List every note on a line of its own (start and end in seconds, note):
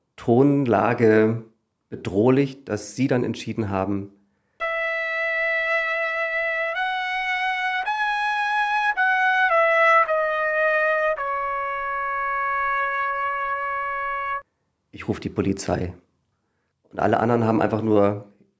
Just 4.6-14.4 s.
4.60 6.74 E5
6.74 7.83 F#5
7.85 8.94 G#5
8.95 9.50 F#5
9.50 10.04 E5
10.07 11.16 D#5
11.17 14.42 C#5